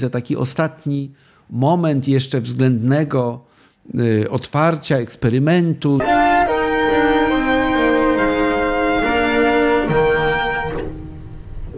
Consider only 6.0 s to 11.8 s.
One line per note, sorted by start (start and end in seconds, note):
6.00 6.45 D4
6.00 6.45 F4
6.00 6.47 F5
6.00 6.43 A5
6.45 6.88 D#4
6.45 9.02 D#4
6.45 7.29 A#4
6.45 8.16 G5
6.90 7.31 D4
7.29 7.74 C4
7.29 9.00 C5
7.74 8.16 A#3
8.16 9.02 G#3
8.16 9.88 F5
9.02 9.89 A#3
9.02 9.88 D4
9.02 10.73 A#4
9.88 10.74 D#3
9.88 10.77 A#3
9.88 10.74 G5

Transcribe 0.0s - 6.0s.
za taki ostatni moment jeszcze względnego yy, otwarcia, eksperymentu,